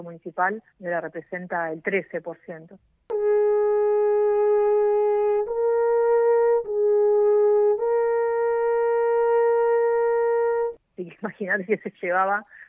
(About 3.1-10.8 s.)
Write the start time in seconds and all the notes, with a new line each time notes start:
3.10 G#4
5.46 A#4
6.64 G#4
7.78 A#4